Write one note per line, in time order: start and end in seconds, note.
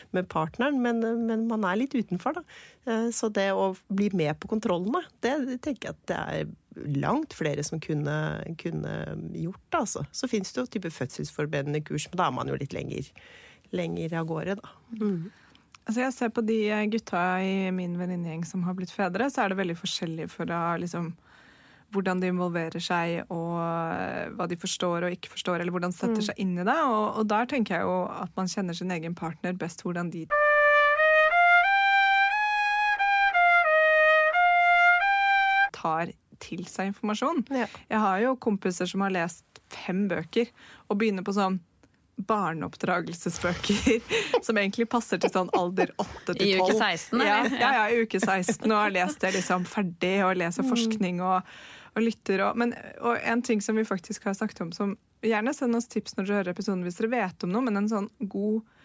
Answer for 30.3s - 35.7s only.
30.30 30.96 D5
30.96 31.29 D#5
31.30 31.63 F5
31.63 32.30 G5
32.30 32.97 G#5
32.98 33.32 G5
33.33 33.64 F5
33.64 34.31 D#5
34.33 35.00 F5
35.00 35.67 G5